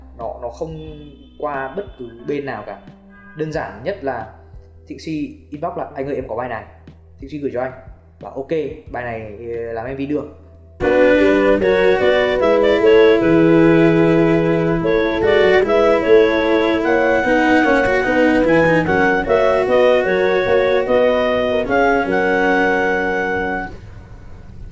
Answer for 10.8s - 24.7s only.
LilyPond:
<<
  \new Staff \with { instrumentName = "clarinet" } { \time 4/4 \tempo 4 = 149 b'2 cis''4 d''4 | e''8 d''8 cis''4 b'2~ | b'2 cis''4 d''4 | e''4 cis''2 fis''4~ |
fis''2. gis''4 | fis''4 e''4 dis''4 cis''4~ | cis''4 dis''2 f''4 | fis''1 | }
  \new Staff \with { instrumentName = "horn" } { \time 4/4 fis'4 b'4 ais'4 b'4~ | b'4 a'4 gis'2~ | gis'2 a'2 | b'4 a'2 cis''4 |
b'4 cis''4 b'2 | ais'4 cis''4 b'4 ais'4 | cis''4 b'4. ais'8 gis'4 | ais'1 | }
  \new Staff \with { instrumentName = "cello" } { \time 4/4 d'2 fis'2 | e'1~ | e'2. fis'4 | e'1 |
dis'4 cis'8 fis'8 dis'4 e'8 dis'8 | cis'4 fis'2.~ | fis'2. cis'4~ | cis'1 | }
  \new Staff \with { instrumentName = "tuba" } { \time 4/4 b4 g4 fis4 b4 | gis4 a4 e2~ | e2 a4 gis8 fis8 | gis4 a2 ais4 |
b4 ais4 b4 e4 | fis4 ais4 b4 fis4 | ais4 b2 cis'4 | fis1 | }
>>